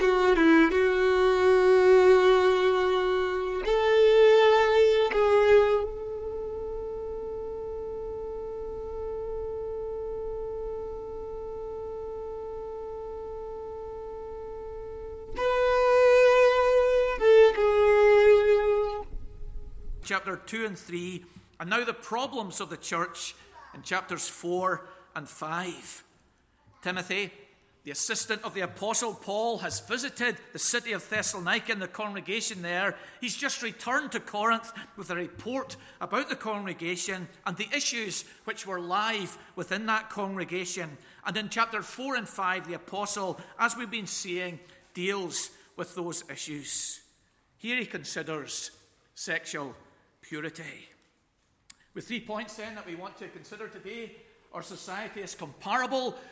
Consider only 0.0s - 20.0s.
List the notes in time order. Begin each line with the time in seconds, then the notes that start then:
0.00 F#4
0.36 E4
0.71 F#4
3.65 A4
5.12 G#4
5.83 A4
15.37 B4
17.18 A4
17.55 G#4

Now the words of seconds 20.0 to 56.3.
chapter 2 and 3, and now the problems of the church in chapters 4 and 5. Timothy, the assistant of the Apostle Paul has visited the city of Thessalonica and the congregation there. He's just returned to Corinth with a report about the congregation and the issues which were live within that congregation. And in chapter 4 and 5, the Apostle, as we've been seeing, deals with those issues. Here he considers sexual purity. With three points then that we want to consider today, our society is comparable